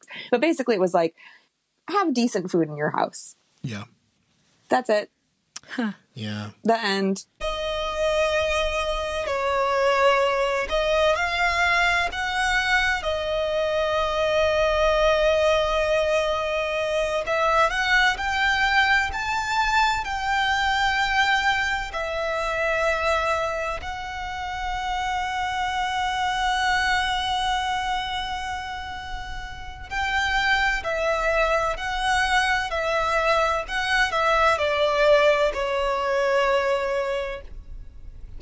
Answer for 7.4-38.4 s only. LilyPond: \new Staff \with { instrumentName = "violin" } { \time 4/4 \tempo 4 = 64 dis''2 cis''4. dis''8 | f''4 fis''4 dis''2~ | dis''2~ dis''8 e''8 fis''8 g''8~ | g''8 a''4 g''2 e''8~ |
e''4. fis''2~ fis''8~ | fis''1 | g''4 e''4 fis''4 e''4 | fis''8 e''8 d''4 cis''2 | }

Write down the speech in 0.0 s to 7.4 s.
but basically it was like have decent food in your house. yeah, That's it. yeah. The end.